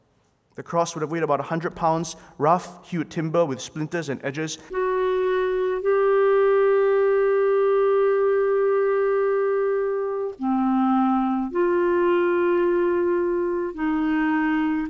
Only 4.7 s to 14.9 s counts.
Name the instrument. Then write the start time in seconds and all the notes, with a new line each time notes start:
clarinet
4.70 F#4
5.81 G4
10.38 C4
11.51 F4
13.74 D#4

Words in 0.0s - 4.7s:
The cross would have weighed about 100 pounds, rough hewed timber with splinters and edges,